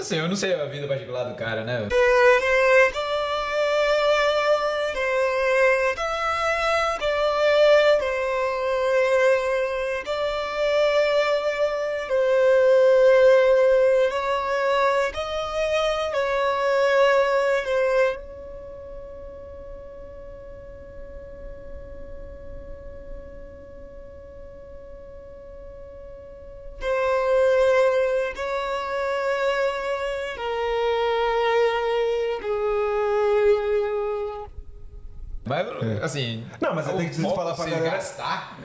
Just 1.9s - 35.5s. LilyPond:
\new Staff \with { instrumentName = "violin" } { \time 4/4 \tempo 4 = 59 b'8 c''8 d''2 c''4 | e''4 d''4 c''2 | d''2 c''2 | cis''4 dis''4 cis''4. c''8 |
cis''1~ | cis''1~ | cis''8 c''4. cis''2 | ais'2 gis'2 | }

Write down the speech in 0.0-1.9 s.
Assim, eu não sei a vida particular do cara, né?